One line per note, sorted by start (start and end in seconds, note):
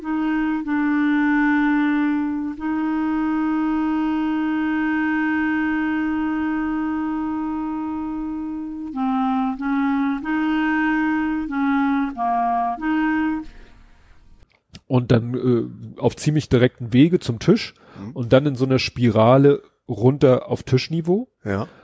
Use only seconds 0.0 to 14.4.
0.00 0.63 D#4
0.63 2.55 D4
2.56 8.92 D#4
8.92 9.56 C4
9.56 10.20 C#4
10.21 11.47 D#4
11.47 12.11 C#4
12.15 12.77 A#3
12.77 13.41 D#4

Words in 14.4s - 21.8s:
und dann äh, auf ziemlich direkten Wege zum Tisch Mhm. und dann in so einer Spirale runter auf Tischniveau, Ja.